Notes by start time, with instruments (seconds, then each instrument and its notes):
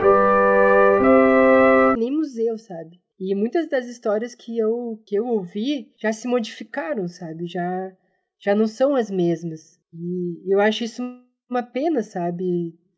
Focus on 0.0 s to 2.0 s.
0.00 tuba G3, trombone G4, horn B4, trumpet D5
0.98 tuba C4, horn C5, trumpet E5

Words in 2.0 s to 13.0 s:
nem museu, sabe? E muitas das histórias que eu, que eu ouvi já se modificaram, sabe? Já, já não são as mesmas. E eu acho isso uma pena, sabe?